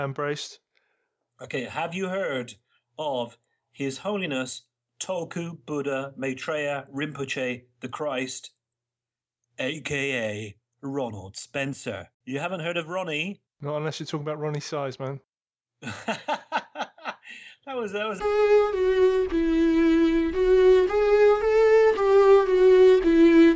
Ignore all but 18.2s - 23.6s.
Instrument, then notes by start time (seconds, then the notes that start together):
viola
18.20 G#4
18.72 F#4
19.31 E4
20.33 F#4
20.88 G#4
21.41 A4
21.95 G4
22.46 F#4
23.03 E4